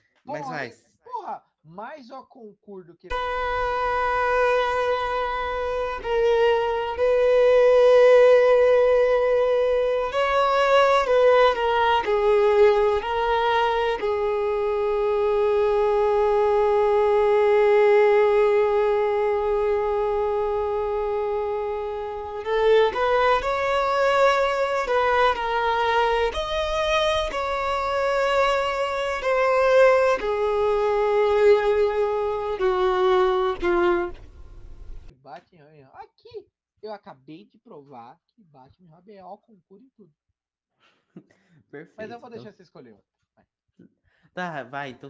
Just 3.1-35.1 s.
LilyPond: \new Staff \with { instrumentName = "violin" } { \time 4/4 \tempo 4 = 62 b'2. ais'4 | b'2.~ b'16 cis''8.~ | cis''16 b'8 ais'8 gis'4 ais'4 gis'8.~ | gis'1~ |
gis'1 | a'8 b'8 cis''4. b'8 ais'4 | dis''4 cis''2 c''4 | gis'2~ gis'8 fis'4 f'8 | }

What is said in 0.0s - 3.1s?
Mas Porra, vai. Porra, mais ó concurso do que